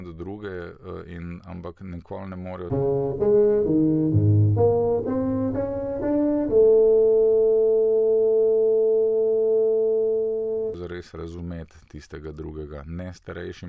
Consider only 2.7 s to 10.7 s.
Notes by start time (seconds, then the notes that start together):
2.70 C#3
3.19 G#3
3.65 D#3
4.12 G#2
4.56 A#3
5.06 C4
5.53 C#4
6.01 D4
6.49 A3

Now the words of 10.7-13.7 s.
zares razumeti tistega drugega, ne starejših